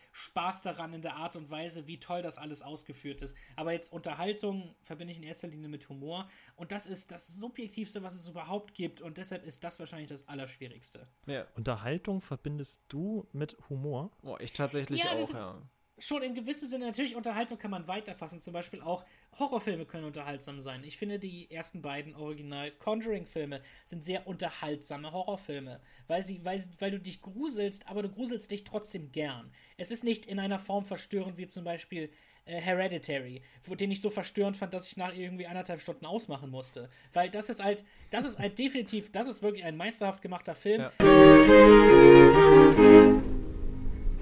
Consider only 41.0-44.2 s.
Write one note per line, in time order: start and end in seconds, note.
41.00 41.45 D#3
41.00 41.88 D#4
41.00 41.44 G4
41.00 41.47 C#5
41.45 41.88 G#3
41.45 42.33 G#4
41.45 41.68 C5
41.68 42.75 A#4
41.88 42.33 C#3
41.88 42.32 F4
42.33 42.75 D#3
42.33 42.51 D#4
42.33 42.75 G4
42.51 42.73 C#4
42.75 43.19 G#2
42.75 43.21 C4
42.75 43.18 D#4
42.75 43.19 G#4